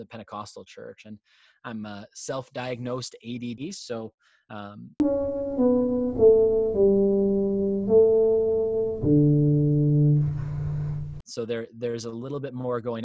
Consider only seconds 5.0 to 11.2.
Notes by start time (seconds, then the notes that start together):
5.00 C#4
5.57 B3
6.17 A3
6.74 G3
7.87 A3
9.03 D3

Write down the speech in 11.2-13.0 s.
so there there's a little bit more going